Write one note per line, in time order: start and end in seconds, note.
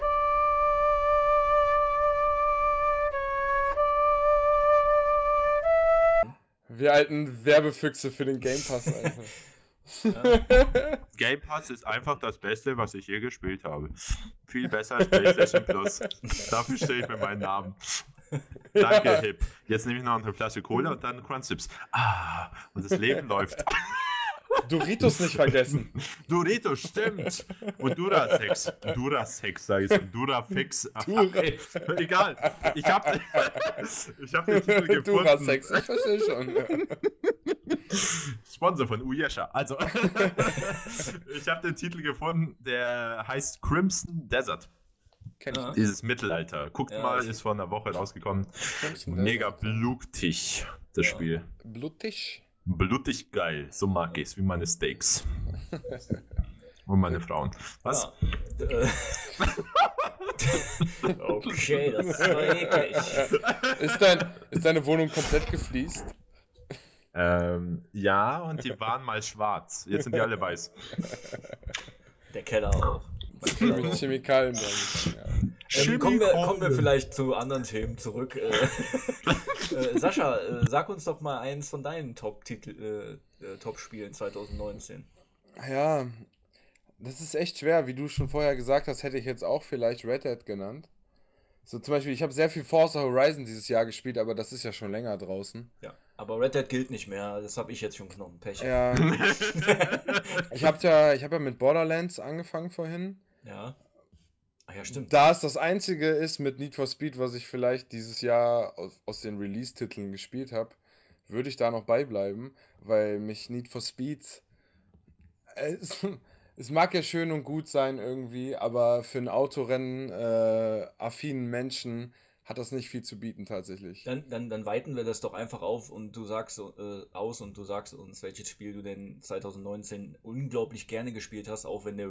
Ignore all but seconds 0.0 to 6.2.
0.00 3.11 D5
3.11 3.74 C#5
3.75 5.62 D5
5.62 6.23 E5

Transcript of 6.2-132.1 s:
Wir alten Werbefüchse für den Game Pass, Alter. Game Pass ist einfach das Beste, was ich je gespielt habe. Viel besser als PlayStation Plus. Dafür stehe ich mit meinem Namen. Danke, Hip. Jetzt nehme ich noch eine Flasche Cola und dann Crunchips. Ah, und das Leben läuft. Doritos nicht vergessen. Doritos, stimmt. Und Durasex. Durasex, sag ich. Durafix. Ach, Dura- ey, egal. Ich habe ich hab den Titel gefunden. Durasex, ich verstehe schon. Sponsor von Uyesha. Also, ich habe den Titel gefunden, der heißt Crimson Desert. Kenn ich Ja. nicht. Dieses Mittelalter. Guckt Ja, mal, ist vor einer Woche rausgekommen. Crimson Mega blutig, das Ja. Spiel. Blutig. Blutig geil. So mag ich's, wie meine Steaks. Und meine Frauen. Was? Ja. Äh, okay, das ist doch eklig. Ist, dein, ist deine Wohnung komplett gefliest? Ähm, ja, und die waren mal schwarz. Jetzt sind die alle weiß. Der Keller auch. Mein Keller Mit. Chemikalien dran. Ja. Ähm, kommen, wir, kommen wir vielleicht zu anderen Themen zurück. Äh, äh, Sascha, äh, sag uns doch mal eins von deinen Top-Titel, äh, äh, Top-Spielen 2019. ja, das ist echt schwer. Wie du schon vorher gesagt hast, hätte ich jetzt auch vielleicht Red Dead genannt. So zum Beispiel, ich habe sehr viel Forza Horizon dieses Jahr gespielt, aber das ist ja schon länger draußen. Ja. Aber Red Dead gilt nicht mehr, das habe ich jetzt schon genommen. Pech. Ja. ich habe ja, ich hab ja mit Borderlands angefangen vorhin. Ja. Ach ja, stimmt. Da es das einzige ist mit Need for Speed, was ich vielleicht dieses Jahr aus, aus den Release-Titeln gespielt habe, würde ich da noch beibleiben, weil mich Need for Speed. Es, es mag ja schön und gut sein irgendwie, aber für einen Autorennen äh, affinen Menschen hat das nicht viel zu bieten tatsächlich. Dann, dann, dann weiten wir das doch einfach auf und du sagst äh, aus und du sagst uns, welches Spiel du denn 2019 unglaublich gerne gespielt hast, auch wenn der